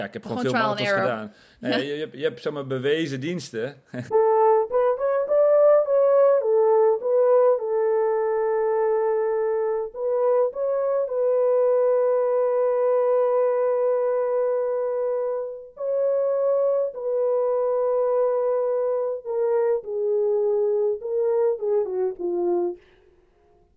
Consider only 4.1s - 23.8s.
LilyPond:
\new Staff \with { instrumentName = "horn" } { \time 4/4 \tempo 4 = 103 a'4 b'8 cis''8 d''4 cis''4 | a'4 b'4 a'2~ | a'2 b'4 cis''4 | b'1~ |
b'1 | cis''2 b'2~ | b'2 ais'4 gis'4~ | gis'4 ais'4 gis'8 fis'8 f'4 | }